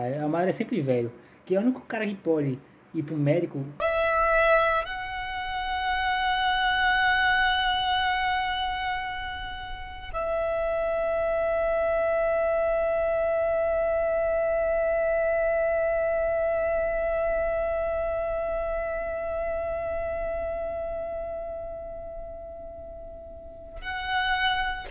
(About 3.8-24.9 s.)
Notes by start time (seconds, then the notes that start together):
3.80 E5
4.85 F#5
10.13 E5
23.80 F#5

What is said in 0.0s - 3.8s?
A maioria é sempre velho, que é o único cara que pode ir para o médico